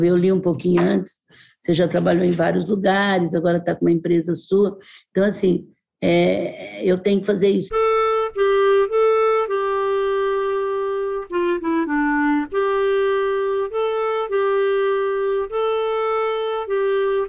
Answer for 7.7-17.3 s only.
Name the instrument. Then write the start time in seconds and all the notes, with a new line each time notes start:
clarinet
7.71 A4
8.35 G4
8.88 A4
9.47 G4
11.29 F4
11.60 E4
11.86 D4
12.51 G4
13.70 A4
14.29 G4
15.49 A4
16.67 G4